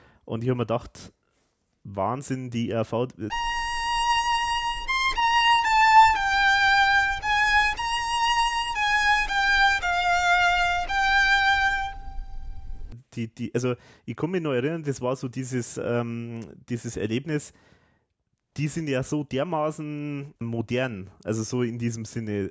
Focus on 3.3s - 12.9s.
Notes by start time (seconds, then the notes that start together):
3.30 A#5
4.87 C6
5.15 A#5
5.64 A5
6.15 G5
7.22 G#5
7.77 A#5
8.75 G#5
9.28 G5
9.82 F5
10.88 G5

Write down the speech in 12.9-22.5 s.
die, die, also ich kann mich noch erinnern, das war so dieses, ähm, dieses Erlebnis, die sind ja so dermaßen modern, also so in diesem Sinne.